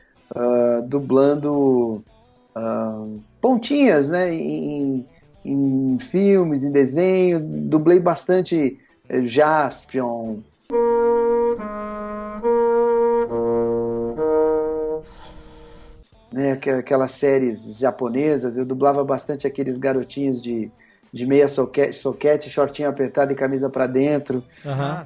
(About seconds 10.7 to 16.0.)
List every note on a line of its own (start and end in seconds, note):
10.70 11.56 A#3
11.57 12.41 G#3
12.41 13.27 A#3
13.28 14.13 A#2
14.15 15.01 D#3